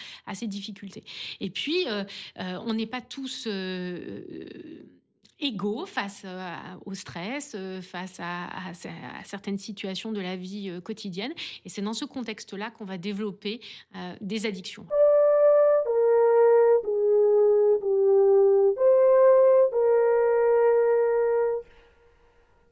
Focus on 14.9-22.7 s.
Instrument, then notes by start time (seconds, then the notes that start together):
horn
14.90 D5
15.85 A#4
16.84 G#4
17.80 G4
18.76 C5
19.72 A#4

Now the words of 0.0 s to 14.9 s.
à ces difficultés. Et puis, on n'est pas tous égaux face euh, au stress, euh, face à, certaines situations de la vie euh, quotidienne. Et c'est dans ce contexte-là qu'on va développer des addictions.